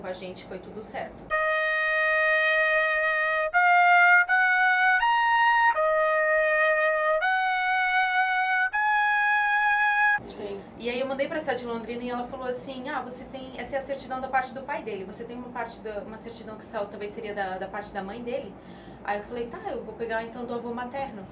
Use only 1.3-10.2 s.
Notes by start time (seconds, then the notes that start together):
1.30 D#5
3.52 F5
4.27 F#5
4.99 A#5
5.74 D#5
7.21 F#5
8.72 G#5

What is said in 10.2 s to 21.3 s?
Sim. E aí eu mandei pra essa de Londrina e ela falou assim: Ah, você tem. Essa é a certidão da parte do pai dele. Você tem uma parte da. uma certidão que saiu, talvez seria da, da parte da mãe dele. Aí eu falei, tá, eu vou pegar então do avô materno.